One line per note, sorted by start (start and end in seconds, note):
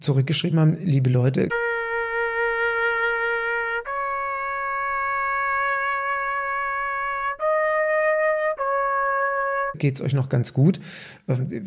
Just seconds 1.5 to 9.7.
1.50 3.84 A#4
3.85 7.38 C#5
7.39 8.56 D#5
8.57 9.74 C#5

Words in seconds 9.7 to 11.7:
geht's euch noch ganz gut? Ähm,